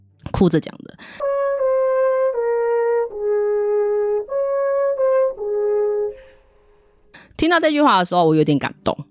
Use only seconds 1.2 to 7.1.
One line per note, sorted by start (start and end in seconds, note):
1.20 1.58 C#5
1.58 2.34 C5
2.34 3.10 A#4
3.10 4.24 G#4
4.28 4.96 C#5
4.96 5.34 C5
5.37 6.13 G#4